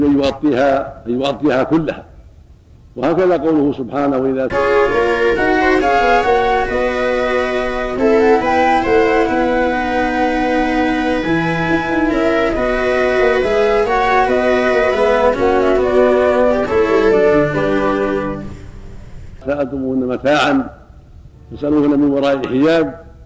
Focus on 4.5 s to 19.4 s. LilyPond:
<<
  \new Staff \with { instrumentName = "flute" } { \time 4/4 \tempo 4 = 138 cis''2 fis''4 f''4 | fis''4 dis''2. | e''8 fis''8 g''4 fis''2~ | fis''2.~ fis''8 gis''8~ |
gis''4. e''4 dis''4.~ | dis''8 e''4 fis''4 dis''4. | e''4 fis''8 e''8 d''2 | cis''4 d''4 b'2 | }
  \new Staff \with { instrumentName = "viola" } { \time 4/4 gis'4 ais'4. c''8 cis''4~ | cis''4 b'2. | a'4 b'4 c''4 b'4~ | b'1~ |
b'4. ais'4 b'4.~ | b'4. cis''4 b'4.~ | b'4 fis'2~ fis'8 g'8 | a'2 g'2 | }
  \new Staff \with { instrumentName = "cello" } { \time 4/4 f'2 fis'4 gis'4 | fis'1 | e'1 | dis'2.~ dis'8 e'8~ |
e'2~ e'8 fis'4.~ | fis'8 gis'4 fis'2~ fis'8 | b4 cis'4 b2 | e'4 d'2. | }
  \new Staff \with { instrumentName = "tuba" } { \time 4/4 cis'4 ais4 dis'4 cis'8 b8 | ais4 b2. | c'4 b4 a4 b4~ | b2.~ b8 e8~ |
e8 e'8 dis'8 cis'4 b4. | ais8 gis4 ais4 b4 ais8 | gis4 ais4 b2 | a8 g8 fis8 d8 g2 | }
>>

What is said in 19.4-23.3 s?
سألتموهن متاعا فاسألوهن من وراء الحجاب